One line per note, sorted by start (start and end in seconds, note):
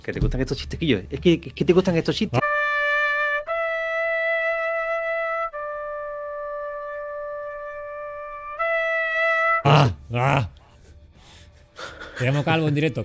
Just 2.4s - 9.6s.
2.40 3.44 D5
3.47 5.52 E5
5.52 8.58 D5
8.58 9.61 E5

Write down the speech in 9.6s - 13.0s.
¡Ah! ¡Ah! Te llamo Calvo en directo.